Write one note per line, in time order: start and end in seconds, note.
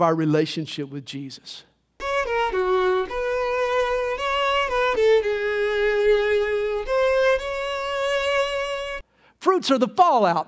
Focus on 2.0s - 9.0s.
2.00 2.25 C#5
2.25 2.52 A#4
2.52 3.06 F#4
3.09 4.17 B4
4.17 4.68 C#5
4.68 4.95 B4
4.95 5.22 A4
5.22 6.84 G#4
6.86 7.38 C5
7.38 9.00 C#5